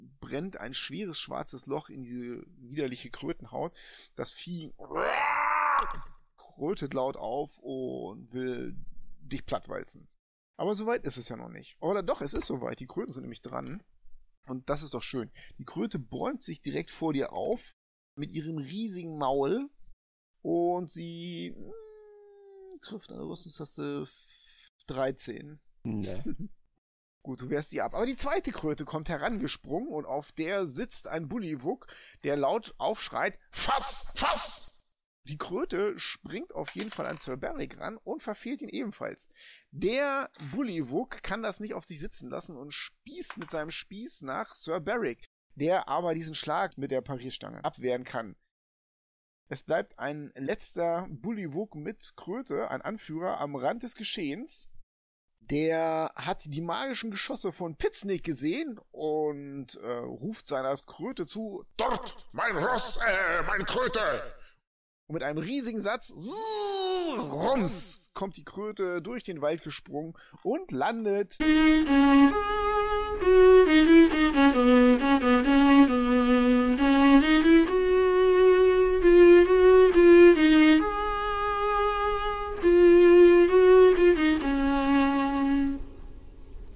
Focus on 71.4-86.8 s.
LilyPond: \new Staff \with { instrumentName = "viola" } { \time 4/4 \tempo 4 = 134 dis'4 cis'4 gis'2 | fis'4 dis'8 e'8 dis'8 cis'8 b4 | cis'8 b8 cis'4 b2 | cis'4 dis'8 e'8 fis'2~ |
fis'4 f'4 fis'4 f'4 | dis'4 gis'2.~ | gis'4 f'2 fis'4 | f'8 dis'8 cis'2. | }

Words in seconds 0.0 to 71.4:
brennt ein schweres schwarzes Loch in diese widerliche Krötenhaut. Das Vieh krötet laut auf und will dich plattwalzen. Aber soweit ist es ja noch nicht. Oder doch, es ist soweit. Die Kröten sind nämlich dran. Und das ist doch schön. Die Kröte bäumt sich direkt vor dir auf mit ihrem riesigen Maul und sie mm, trifft eine Rüstungstaste 13. Nee. Gut, du wehrst sie ab. Aber die zweite Kröte kommt herangesprungen und auf der sitzt ein Bullywug, der laut aufschreit, Fass, Fass! Die Kröte springt auf jeden Fall an Sir Barrick ran und verfehlt ihn ebenfalls. Der Bullywug kann das nicht auf sich sitzen lassen und spießt mit seinem Spieß nach Sir Barrick, der aber diesen Schlag mit der Parierstange abwehren kann. Es bleibt ein letzter Bullywug mit Kröte, ein Anführer, am Rand des Geschehens. Der hat die magischen Geschosse von Pitznick gesehen und äh, ruft seiner Kröte zu. Dort, mein Ross, äh, mein Kröte! Und mit einem riesigen Satz, rums, kommt die Kröte durch den Wald gesprungen und landet